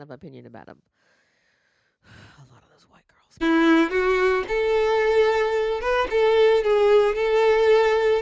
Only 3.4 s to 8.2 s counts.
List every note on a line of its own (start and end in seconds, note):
3.40 3.90 E4
3.90 4.43 F#4
4.48 5.80 A4
5.80 6.07 B4
6.10 6.63 A4
6.63 7.15 G#4
7.15 8.22 A4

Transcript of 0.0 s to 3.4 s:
of opinion about a, a lot of those white girls.